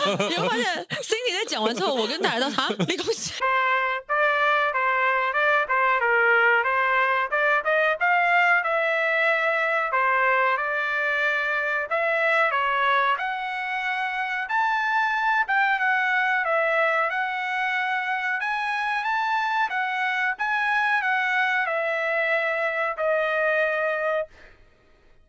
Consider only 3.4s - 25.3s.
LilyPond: \new Staff \with { instrumentName = "trumpet" } { \time 4/4 \tempo 4 = 92 c''4 d''4 c''4 d''8 c''8 | ais'4 c''4 d''8 dis''8 f''4 | e''2 c''4 d''4~ | d''4 e''4 cis''4 fis''4~ |
fis''4 a''4. g''8 fis''4 | e''4 fis''2 gis''4 | a''4 fis''4 gis''4 fis''4 | e''2 dis''2 | }